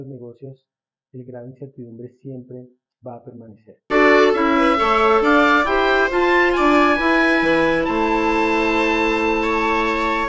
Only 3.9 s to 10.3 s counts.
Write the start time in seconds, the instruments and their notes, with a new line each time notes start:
3.90 bassoon D4, clarinet F#4, viola A4, oboe D5
4.33 bassoon C#4, clarinet E4, oboe E5
4.56 viola B4
4.76 bassoon A3, clarinet A4, viola C#5
5.21 bassoon D4, viola D5, oboe F5
5.64 bassoon E4, clarinet G4, viola C5, oboe G5
6.10 clarinet F4, bassoon F4, oboe A5
6.52 viola D5, oboe G#5
6.58 bassoon D4
6.95 clarinet E4, bassoon E4, viola B4
7.42 bassoon E3
7.84 bassoon A3, viola C5, oboe A5
9.42 viola C#5